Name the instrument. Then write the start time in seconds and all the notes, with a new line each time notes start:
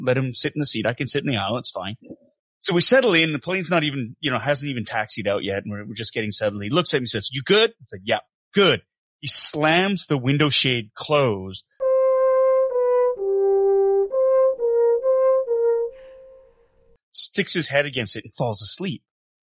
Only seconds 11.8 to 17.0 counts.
horn
11.80 C5
12.70 B4
13.17 G4
14.10 C5
14.58 A#4
15.02 C5
15.47 A#4